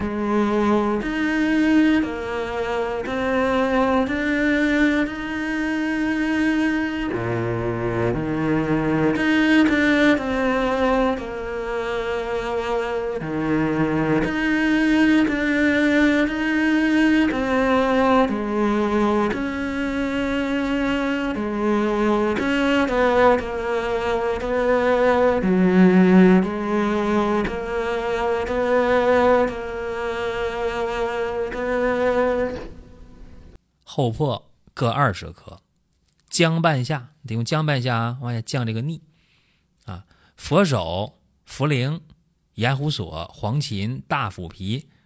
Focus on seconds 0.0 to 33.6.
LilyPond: \new Staff \with { instrumentName = "cello" } { \time 4/4 \tempo 4 = 59 gis4 dis'4 ais4 c'4 | d'4 dis'2 ais,4 | dis4 dis'8 d'8 c'4 ais4~ | ais4 dis4 dis'4 d'4 |
dis'4 c'4 gis4 cis'4~ | cis'4 gis4 cis'8 b8 ais4 | b4 fis4 gis4 ais4 | b4 ais2 b4 | }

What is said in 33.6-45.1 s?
厚朴各二十克，姜半夏，得用姜半夏啊往下降这个腻啊。佛手、茯苓、盐胡索、黄芩、大腐皮、